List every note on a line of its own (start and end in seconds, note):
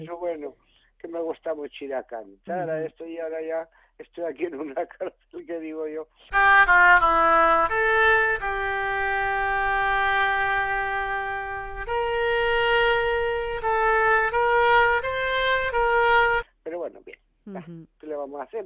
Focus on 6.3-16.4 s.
6.32 6.66 G4
6.66 7.00 F4
7.00 7.69 E4
7.69 8.39 A4
8.40 11.87 G4
11.87 13.61 A#4
13.62 14.32 A4
14.32 15.01 A#4
15.02 15.72 C5
15.72 16.42 A#4